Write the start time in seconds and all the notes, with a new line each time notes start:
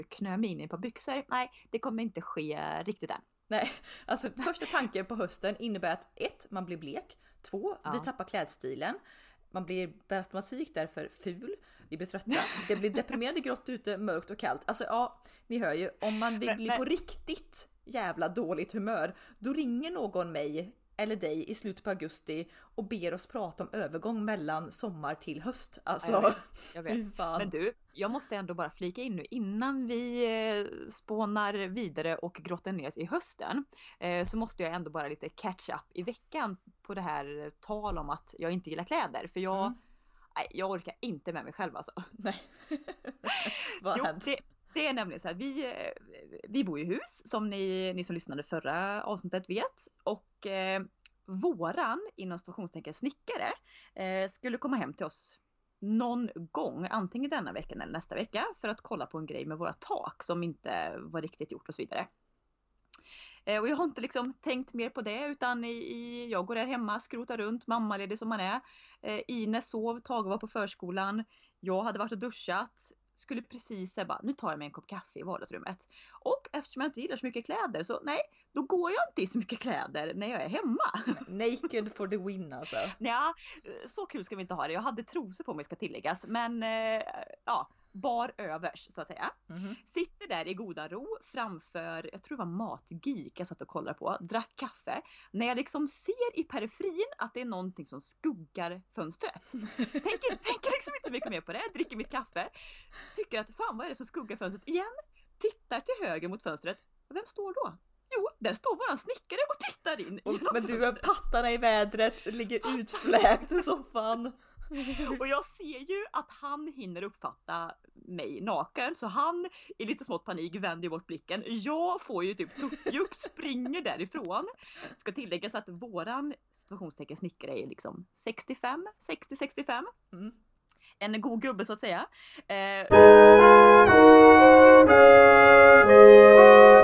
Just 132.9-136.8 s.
132.90 G#3 D#4 B4 G#5
133.39 F4
133.86 D#4 F#4 A#4 F#5
134.39 C5
134.85 C#4 G#4 C#5 F5
135.82 G#3 C5 D#5
136.36 F#4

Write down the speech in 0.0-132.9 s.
knö mig in i ett par byxor, nej det kommer inte ske riktigt än. Nej, alltså första tanken på hösten innebär att ett, man blir blek. Två, ja. vi tappar klädstilen. Man blir per automatik därför ful, vi blir trötta, det blir deprimerande grått ute, mörkt och kallt. Alltså ja, ni hör ju, om man vill bli på riktigt jävla dåligt humör, då ringer någon mig eller dig i slutet på augusti och ber oss prata om övergång mellan sommar till höst. Alltså, jag vet, jag vet. Men du, jag måste ändå bara flika in nu innan vi eh, spånar vidare och grottar ner oss i hösten eh, så måste jag ändå bara lite catch up i veckan på det här tal om att jag inte gillar kläder för jag mm. Nej, jag orkar inte med mig själv alltså. Nej. Vad har hänt? Det, det är nämligen så här, vi, eh, vi bor i hus som ni, ni som lyssnade förra avsnittet vet och eh, våran inom stationstecken snickare eh, skulle komma hem till oss någon gång, antingen denna veckan eller nästa vecka för att kolla på en grej med våra tak som inte var riktigt gjort och så vidare. Eh, och jag har inte liksom tänkt mer på det utan i, i, jag går där hemma, skrotar runt, mammaledig som man är. Eh, Ines sov, Tage var på förskolan. Jag hade varit och duschat skulle precis säga bara, nu tar jag mig en kopp kaffe i vardagsrummet. Och eftersom jag inte gillar så mycket kläder så nej, då går jag inte i så mycket kläder när jag är hemma. Naked for the win alltså. Ja, så kul ska vi inte ha det. Jag hade trosor på mig ska tilläggas, men eh, ja, bar övers så att säga. Mm. Sitter där i goda ro framför, jag tror det var Matgeek jag satt och kollade på, drack kaffe. När jag liksom ser i periferin att det är någonting som skuggar fönstret. tänker, tänker liksom inte mycket mer på det, dricker mitt kaffe. Tycker att fan vad är det som skuggar fönstret igen? Tittar till höger mot fönstret. Vem står då? Jo, där står våran snickare och tittar in. Och, men du har pattarna i vädret, ligger utfläkt i soffan. Och jag ser ju att han hinner uppfatta mig naken så han i lite smått panik vänder bort blicken. Jag får ju typ tuppjuck, springer därifrån. Ska tilläggas att våran situationstecken snickare är liksom 65, 60-65. Mm. En god gubbe så att säga. Eh,